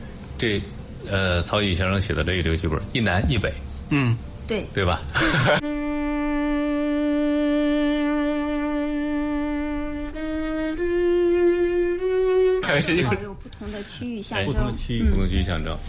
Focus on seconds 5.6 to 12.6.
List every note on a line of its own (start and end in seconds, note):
5.60 10.13 D4
10.13 10.76 D#4
10.76 11.98 F4
11.98 12.61 F#4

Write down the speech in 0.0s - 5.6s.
这呃，曹禺先生写的《雷雨》这个剧本，一南一北，嗯，对，对吧？